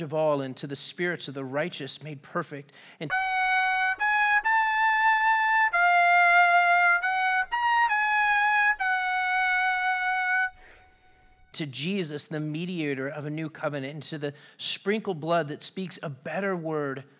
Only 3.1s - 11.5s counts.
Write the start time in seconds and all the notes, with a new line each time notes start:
3.10 F#5
3.98 G#5
4.43 A5
5.72 F5
7.01 F#5
7.51 A#5
7.88 G#5
8.79 F#5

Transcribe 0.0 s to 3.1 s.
of all, and to the spirits of the righteous made perfect, and